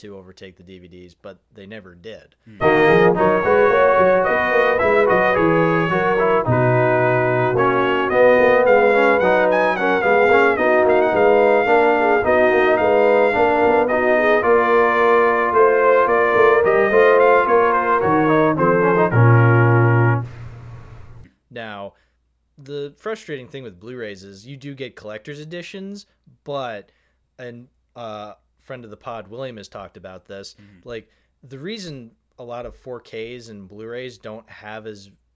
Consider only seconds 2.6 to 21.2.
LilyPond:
<<
  \new Staff \with { instrumentName = "trumpet" } { \time 4/4 \tempo 4 = 109 dis''4 cis''2 dis''4 | e''8 dis''8 cis''2 b'4~ | b'4 cis''4 dis''4 f''4 | fis''8 gis''8 fis''8 f''4 dis''8 f''16 fis''16 f''8~ |
f''4. dis''4 f''4.~ | f''8 dis''4 d''2 c''8~ | c''8 d''4 dis''4 f''8 cis''8 c''8 | cis''4 c''4 ais'2 | }
  \new Staff \with { instrumentName = "horn" } { \time 4/4 fis'8 gis'8 ais'8 b'8 cis''4 b'4~ | b'2 ais'4 fis'4~ | fis'2. b'4~ | b'4 ais'8 gis'4 fis'4 b'8~ |
b'8 ais'8 gis'8 fis'4 b'4 ais'8~ | ais'8 fis'8 gis'8 ais'2 c''8~ | c''8 ais'4. c''4 ais'4~ | ais'4 a'4 f'2 | }
  \new Staff \with { instrumentName = "trombone" } { \time 4/4 ais4 dis'8 fis'2~ fis'8 | e'8 fis'8 gis'4 fis'8 e'8 dis'4~ | dis'4 cis'4 b4. cis'8 | dis'4 cis'8 b8 cis'8 dis'4.~ |
dis'8 d'4 dis'2 d'8~ | d'8 dis'4 f'2~ f'8~ | f'4. g'8 f'2 | fis'8 dis'8 c'8 cis'16 dis'16 cis'2 | }
  \new Staff \with { instrumentName = "tuba" } { \time 4/4 dis8 f8 fis8 gis8 ais8 fis8 b8 ais8 | gis8 fis8 e4 fis4 b,4~ | b,4 ais4 b8 ais8 gis4 | fis4. gis8 ais8 b8 ais8 gis8~ |
gis8 ais4 b8 ais8 gis4 ais8 | b4. ais2 a8~ | a8 ais8 a8 g8 a4 ais4 | dis4 f4 ais,2 | }
>>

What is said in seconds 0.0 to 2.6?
to overtake the DVDs, but they never did.